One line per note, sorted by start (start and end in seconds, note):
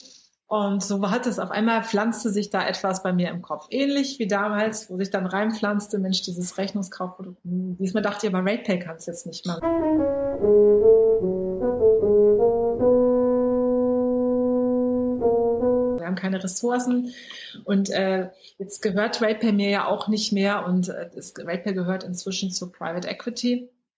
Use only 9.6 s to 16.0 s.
9.62 9.80 E4
9.80 9.97 D#4
9.97 10.37 C#4
10.41 10.81 G#3
10.81 11.20 A3
11.20 11.60 F#3
11.60 11.79 B3
11.79 11.99 A3
12.01 12.38 G#3
12.38 12.78 A#3
12.79 15.19 B3
15.21 15.59 A#3
15.59 15.98 B3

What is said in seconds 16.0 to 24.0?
Wir haben keine Ressourcen. Und äh, jetzt gehört RatePay mir ja auch nicht mehr. Und äh, das, RatePay gehört inzwischen zu Private Equity.